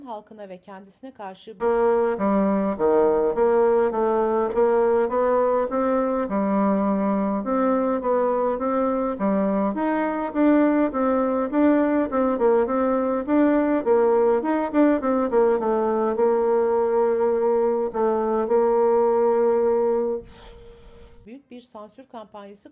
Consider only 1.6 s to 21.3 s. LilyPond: \new Staff \with { instrumentName = "bassoon" } { \time 4/4 \tempo 4 = 103 ais4 g4 dis4 ais4 | a4 ais4 b4 c'4 | g2 c'4 b4 | c'4 g4 dis'4 d'4 |
c'4 d'4 c'8 ais8 c'4 | d'4 ais4 dis'8 d'8 c'8 ais8 | a4 ais2. | a4 ais2. | }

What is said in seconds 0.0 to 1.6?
halkına ve kendisine karşı